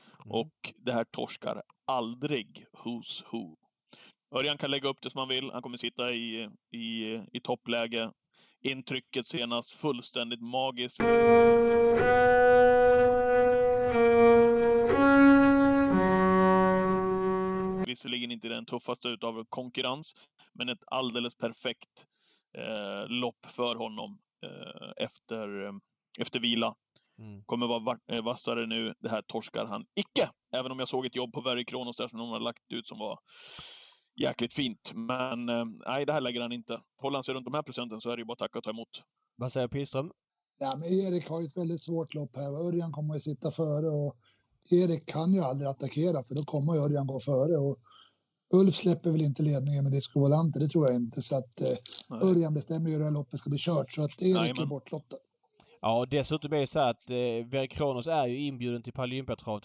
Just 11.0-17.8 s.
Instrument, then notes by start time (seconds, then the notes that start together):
double bass
11.00 A#3
12.00 B3
13.92 A#3
14.92 C#4
15.90 F#3